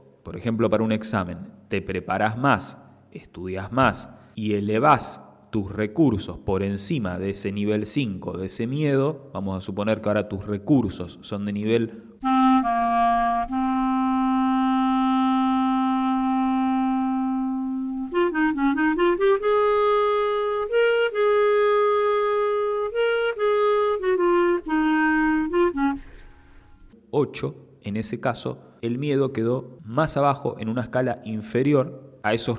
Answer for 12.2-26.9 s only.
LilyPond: \new Staff \with { instrumentName = "clarinet" } { \time 4/4 \tempo 4 = 140 c'4 ais2 c'4~ | c'1~ | c'1~ | c'4.~ c'16 f'8 dis'8 cis'8 dis'8 f'16~ |
f'16 g'8 gis'2. ais'16~ | ais'8. gis'2.~ gis'16~ | gis'4 ais'4 gis'4. fis'8 | f'4 dis'2 f'8 cis'8 | }